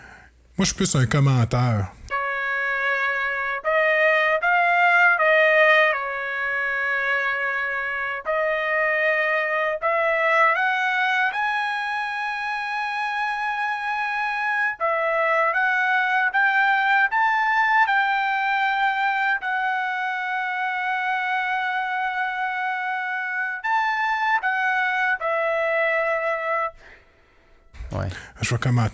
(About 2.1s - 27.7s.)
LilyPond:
\new Staff \with { instrumentName = "trumpet" } { \time 4/4 \tempo 4 = 78 cis''2 dis''4 f''4 | dis''4 cis''2. | dis''2 e''4 fis''4 | gis''1~ |
gis''8 e''4 fis''4 g''4 a''8~ | a''8 g''2 fis''4.~ | fis''1 | a''4 fis''4 e''2 | }